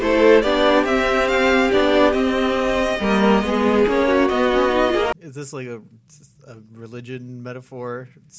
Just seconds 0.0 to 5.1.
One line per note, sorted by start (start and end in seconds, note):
0.00 0.43 A3
0.00 0.43 E4
0.00 0.43 A4
0.00 0.41 C5
0.41 0.84 B3
0.41 0.87 D4
0.41 3.00 G4
0.41 0.84 D5
0.84 1.70 C4
0.84 1.73 C4
0.84 1.27 E5
1.27 1.70 F5
1.71 2.13 B3
1.71 2.12 D4
1.71 2.12 D5
2.12 2.98 C4
2.12 2.99 C4
2.12 3.84 D#5
2.99 3.42 G3
2.99 3.43 A#3
2.99 3.43 A#4
3.42 3.85 G#3
3.42 3.86 B3
3.42 4.07 G#4
3.87 4.30 A#3
3.87 4.29 C#4
3.87 4.28 C#5
4.07 4.93 F#4
4.28 4.94 B3
4.28 4.51 B3
4.28 5.12 D#5
4.52 4.69 C#4
4.69 4.89 D#4
4.89 5.12 A#3
4.89 4.99 F4
4.89 5.04 G#4
5.04 5.12 F#4
5.04 5.12 A#4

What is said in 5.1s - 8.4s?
Is this like a, a religion metaphor